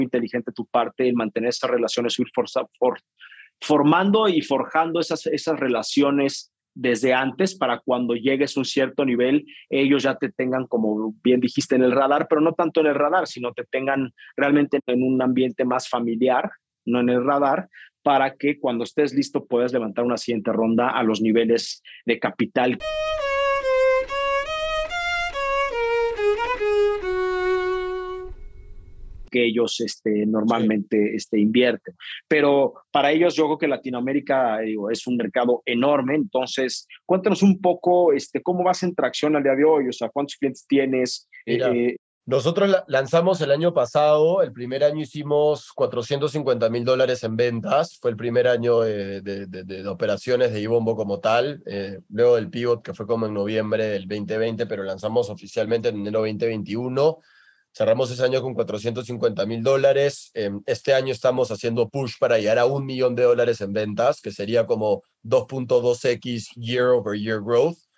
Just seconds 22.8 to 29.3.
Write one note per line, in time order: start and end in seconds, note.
22.80 23.19 D#5
23.19 23.62 C#5
23.62 24.04 C5
24.08 24.45 C#5
24.45 24.87 D#5
24.90 25.32 F5
25.33 25.71 C#5
25.71 26.13 A#4
26.16 26.37 G#4
26.37 26.46 A#4
26.46 26.57 B4
26.58 27.00 G#4
27.01 28.28 F#4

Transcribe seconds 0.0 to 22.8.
inteligente tu parte en mantener esas relaciones, ir for- formando y forjando esas, esas relaciones desde antes para cuando llegues a un cierto nivel, ellos ya te tengan, como bien dijiste, en el radar, pero no tanto en el radar, sino te tengan realmente en un ambiente más familiar, no en el radar, para que cuando estés listo puedas levantar una siguiente ronda a los niveles de capital